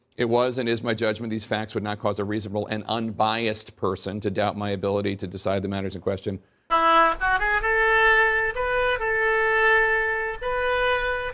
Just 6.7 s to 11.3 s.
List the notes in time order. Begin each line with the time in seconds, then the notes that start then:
6.70 E4
7.20 F#4
7.39 G#4
7.61 A4
8.55 B4
8.99 A4
10.41 B4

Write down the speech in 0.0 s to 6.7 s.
It was and is my judgment these facts would not cause a reasonable and unbiased person to doubt my ability to decide the matters in question